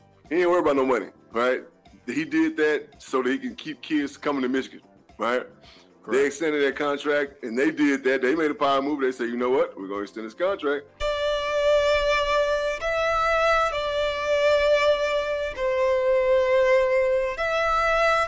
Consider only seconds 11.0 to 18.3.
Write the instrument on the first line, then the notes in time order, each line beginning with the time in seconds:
violin
11.00 D5
12.81 E5
13.71 D5
15.55 C5
17.37 E5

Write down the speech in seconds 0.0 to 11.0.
he ain't worried about no money, right? He did that so that he can keep kids coming to Michigan, right? They extended that contract, and they did that. They made a power move. They said, you know what? We're going to extend this contract.